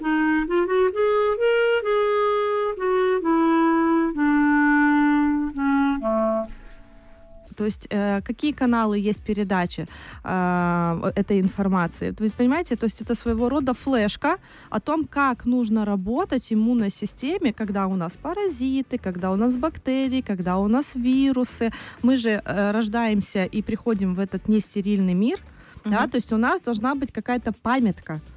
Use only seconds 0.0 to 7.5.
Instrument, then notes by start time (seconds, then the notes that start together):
clarinet
0.00 D#4
0.47 F4
0.66 F#4
0.92 G#4
1.37 A#4
1.82 G#4
2.77 F#4
3.21 E4
4.13 D4
5.53 C#4
5.99 A3